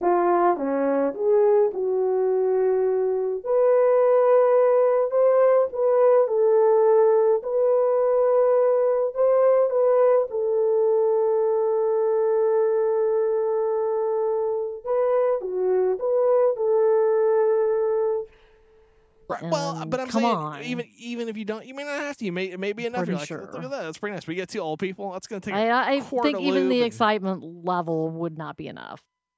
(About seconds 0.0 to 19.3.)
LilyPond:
\new Staff \with { instrumentName = "horn" } { \time 4/4 \tempo 4 = 105 f'4 cis'4 gis'4 fis'4~ | fis'2 b'2~ | b'4 c''4 b'4 a'4~ | a'4 b'2. |
c''4 b'4 a'2~ | a'1~ | a'2 b'4 fis'4 | b'4 a'2. | }